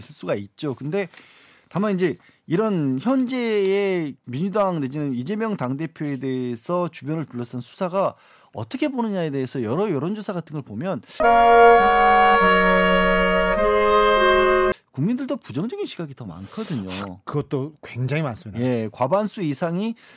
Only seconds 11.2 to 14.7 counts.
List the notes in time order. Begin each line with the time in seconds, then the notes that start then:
11.20 A#3 A#4 C#5 F5
11.77 G#3 F#5
12.39 F#3 D#5
13.56 G#3 G#4 C5
14.16 F#4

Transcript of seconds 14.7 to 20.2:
국민들도 부정적인 시각이 더 많거든요. 그것도 굉장히 많습니다. 예, 과반수 이상이